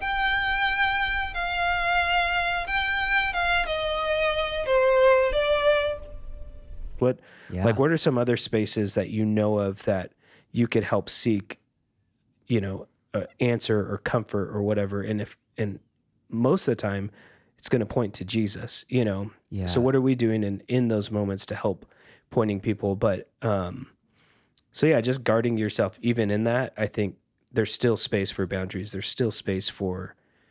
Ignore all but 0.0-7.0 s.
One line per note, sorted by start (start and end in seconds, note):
0.00 1.33 G5
1.34 2.66 F5
2.66 3.33 G5
3.33 3.65 F5
3.65 4.65 D#5
4.65 5.32 C5
5.32 5.99 D5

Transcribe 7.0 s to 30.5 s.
What Yeah. like what are some other spaces that you know of that you could help seek you know uh, answer or comfort or whatever and if and most of the time it's going to point to jesus you know Yeah. so what are we doing in in those moments to help pointing people but um so yeah just guarding yourself even in that i think there's still space for boundaries there's still space for